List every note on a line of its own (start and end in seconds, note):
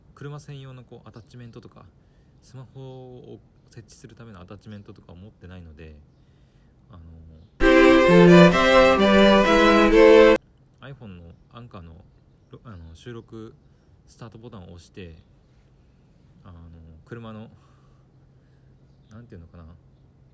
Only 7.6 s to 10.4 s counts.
7.60 8.05 C4
7.60 8.03 E4
7.60 8.07 G4
7.60 8.27 C5
8.03 8.52 F3
8.03 8.49 F4
8.03 8.29 A4
8.27 8.51 B4
8.27 8.50 D5
8.51 8.97 C4
8.51 9.44 G4
8.51 8.97 C5
8.51 8.97 E5
8.97 9.43 G3
8.97 9.90 B4
8.97 9.44 D5
9.44 9.92 G#3
9.44 10.36 E4
9.44 9.90 E5
9.90 10.36 A3
9.90 10.36 A4
9.90 10.36 C5